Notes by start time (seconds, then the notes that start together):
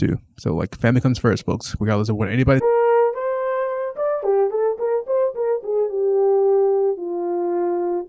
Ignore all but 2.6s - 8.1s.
2.60 A#4
3.14 C5
3.96 D5
4.23 G4
4.50 A4
4.78 A#4
5.07 C5
5.34 A#4
5.63 G#4
5.89 G4
6.96 F4